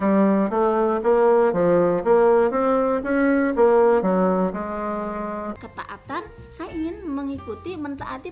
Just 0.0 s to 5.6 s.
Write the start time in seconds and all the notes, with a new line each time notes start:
0.00 G3
0.50 A3
1.03 A#3
1.52 F3
2.04 A#3
2.50 C4
3.03 C#4
3.56 A#3
4.02 F#3
4.52 G#3